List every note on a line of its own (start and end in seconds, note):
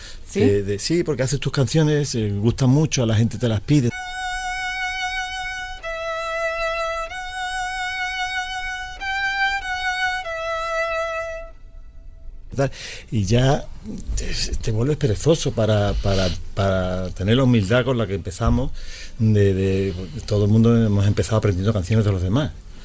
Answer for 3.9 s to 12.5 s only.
3.90 5.79 F#5
5.83 7.09 E5
7.09 8.98 F#5
9.00 9.61 G5
9.61 10.24 F#5
10.24 11.50 E5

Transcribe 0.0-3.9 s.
¿Sí? De, sí, porque haces tus canciones, eh, gustan mucho, a la gente te las pide